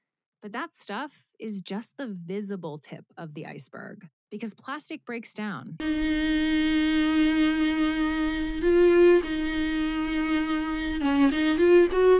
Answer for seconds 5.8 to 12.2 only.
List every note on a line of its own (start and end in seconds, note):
5.80 8.62 D#4
8.62 9.21 F4
9.23 11.00 D#4
11.00 11.30 C#4
11.31 11.58 D#4
11.58 11.87 F4
11.91 12.19 F#4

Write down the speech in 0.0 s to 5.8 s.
But that stuff is just the visible tip of the iceberg because plastic breaks down